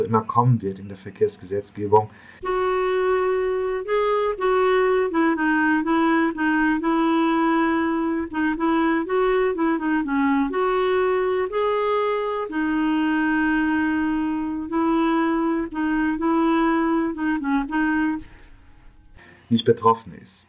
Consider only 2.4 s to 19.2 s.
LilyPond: \new Staff \with { instrumentName = "clarinet" } { \time 4/4 \tempo 4 = 122 fis'2. gis'4 | fis'4. e'8 dis'4 e'4 | dis'4 e'2. | dis'8 e'4 fis'4 e'8 dis'8 cis'8~ |
cis'8 fis'2 gis'4.~ | gis'8 dis'2.~ dis'8~ | dis'4 e'2 dis'4 | e'2 dis'8 cis'8 dis'4 | }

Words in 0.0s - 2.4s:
immer kommen wird in der Verkehrsgesetzgebung